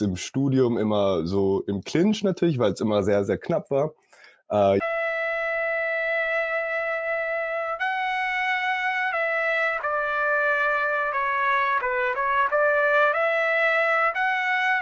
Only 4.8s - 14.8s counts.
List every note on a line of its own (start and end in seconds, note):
4.80 7.79 E5
7.79 9.12 F#5
9.12 9.79 E5
9.82 11.12 D5
11.12 11.79 C#5
11.81 12.14 B4
12.15 12.48 C#5
12.51 13.13 D5
13.13 14.13 E5
14.14 14.81 F#5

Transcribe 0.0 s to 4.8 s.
im Studium immer so im Clinch natürlich, weil es immer sehr, sehr knapp war. Äh,